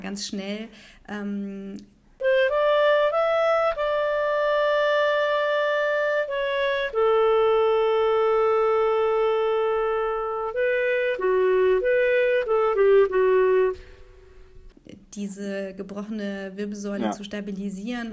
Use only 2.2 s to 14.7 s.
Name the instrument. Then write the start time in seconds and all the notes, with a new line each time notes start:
clarinet
2.20 C5
2.49 D5
3.11 E5
3.75 D5
6.27 C#5
6.93 A4
10.54 B4
11.18 F#4
11.80 B4
12.46 A4
12.75 G4
13.09 F#4